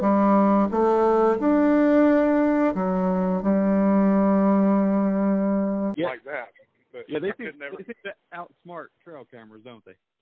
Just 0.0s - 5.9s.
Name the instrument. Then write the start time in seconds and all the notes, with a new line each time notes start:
bassoon
0.00 G3
0.70 A3
1.39 D4
2.75 F#3
3.42 G3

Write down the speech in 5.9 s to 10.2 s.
Yeah. like that. But Yeah, they I seem, never. they seem to outsmart trail cameras, don't they?